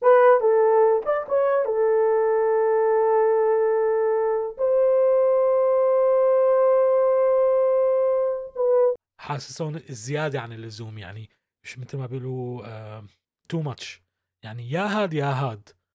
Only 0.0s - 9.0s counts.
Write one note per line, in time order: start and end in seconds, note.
0.02 0.40 B4
0.40 1.02 A4
1.05 1.26 D5
1.28 1.65 C#5
1.65 4.57 A4
4.57 8.53 C5
8.55 8.96 B4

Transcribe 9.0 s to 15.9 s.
حاسسهم زيادة عن اللزوم يعني مش مثل ما بيقولوا too much يعني يا هاد يا هاد.